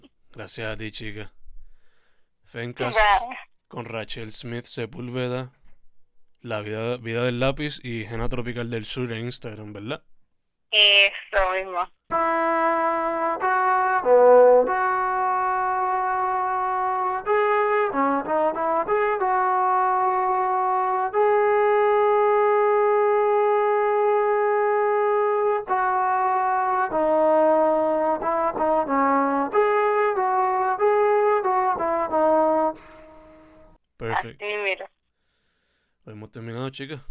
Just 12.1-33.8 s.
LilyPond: \new Staff \with { instrumentName = "trombone" } { \time 4/4 \tempo 4 = 93 e'2 fis'4 b4 | fis'1 | gis'4 cis'8 dis'8 e'8 gis'8 fis'4~ | fis'2 gis'2~ |
gis'1~ | gis'4 fis'2 dis'4~ | dis'4 e'8 dis'8 cis'4 gis'4 | fis'4 gis'4 fis'8 e'8 dis'4 | }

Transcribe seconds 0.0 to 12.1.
Gracias a ti, chica. Fencast con Rachel Smith Sepúlveda, La vida, vida del lápiz y Gena Tropical del Sur en Instagram, ¿verdad? Eso mismo.